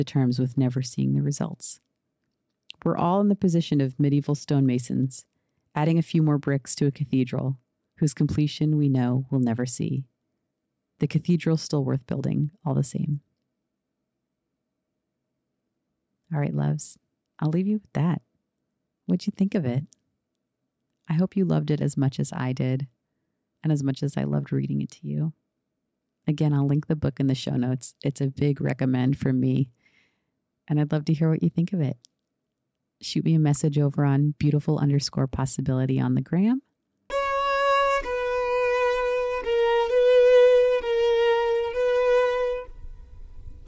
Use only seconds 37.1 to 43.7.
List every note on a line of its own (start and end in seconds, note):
37.10 38.02 C#5
38.04 39.42 B4
39.44 39.89 A#4
39.89 40.81 B4
40.81 41.73 A#4
41.73 42.65 B4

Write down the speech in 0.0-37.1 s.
terms with never seeing the results. We're all in the position of medieval stonemasons, adding a few more bricks to a cathedral whose completion we know we'll never see. The cathedral's still worth building, all the same. All right, loves, I'll leave you with that. What'd you think of it? I hope you loved it as much as I did, and as much as I loved reading it to you. Again, I'll link the book in the show notes. It's a big recommend for me, and I'd love to hear what you think of it. Shoot me a message over on beautiful underscore possibility on the gram